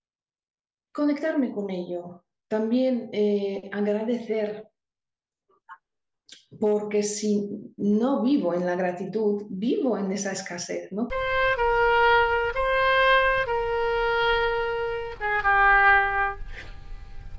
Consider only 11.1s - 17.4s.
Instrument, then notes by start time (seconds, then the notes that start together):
oboe
11.10 C5
11.56 A#4
12.54 C5
13.47 A#4
15.20 G#4
15.43 G4